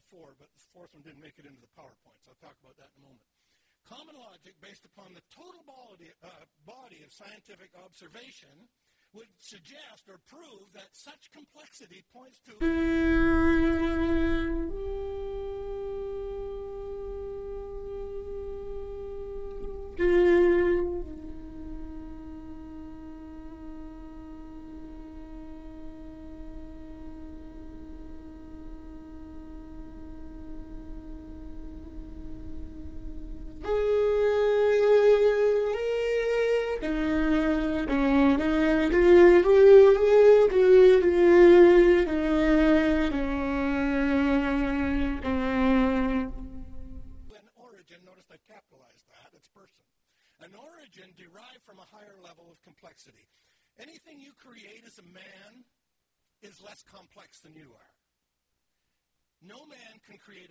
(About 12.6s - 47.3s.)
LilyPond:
\new Staff \with { instrumentName = "viola" } { \time 4/4 \tempo 4 = 57 e'2 g'2~ | g'2. f'4 | dis'1~ | dis'1~ |
dis'1 | gis'2 ais'4 dis'4 | cis'8 dis'8 f'8 g'8 gis'8 fis'8 f'4 | dis'4 cis'2 c'4 | }